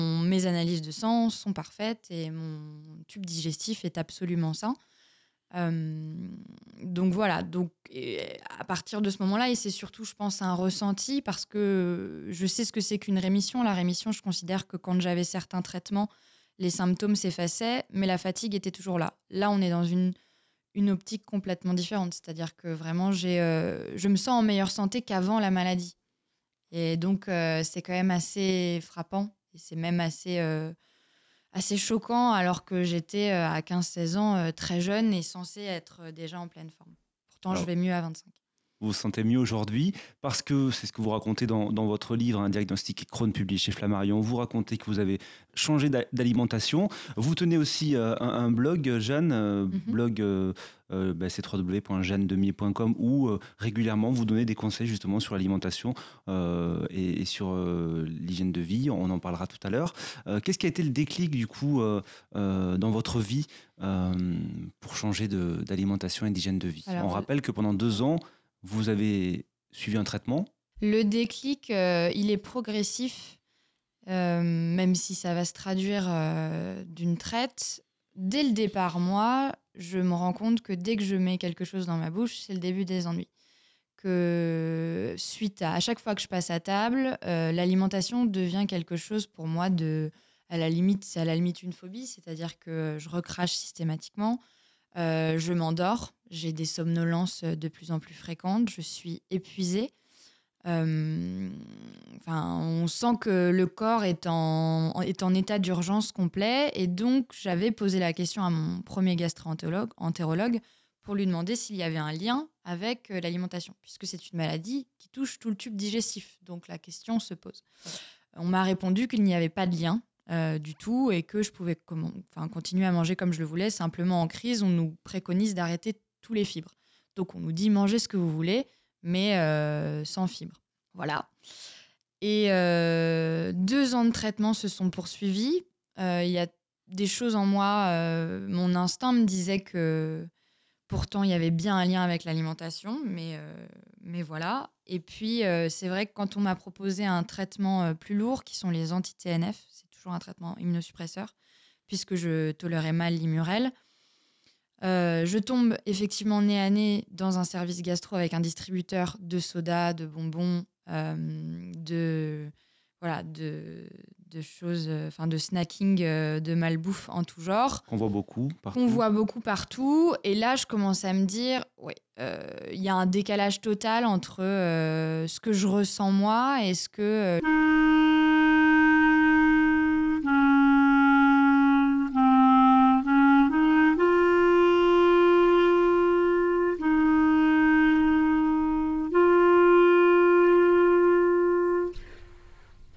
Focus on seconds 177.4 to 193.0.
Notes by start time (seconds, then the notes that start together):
177.40 D#4
180.22 C#4
182.11 C4
183.02 C#4
183.49 D#4
183.96 F4
186.78 D#4
189.11 F4